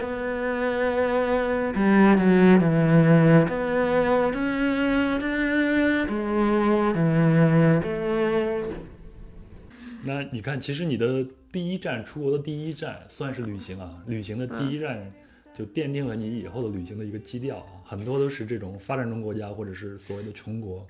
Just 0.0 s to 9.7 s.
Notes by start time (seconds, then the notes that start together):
0.00 B3
1.74 G3
2.17 F#3
2.60 E3
3.47 B3
4.33 C#4
5.20 D4
6.08 G#3
6.94 E3
7.82 A3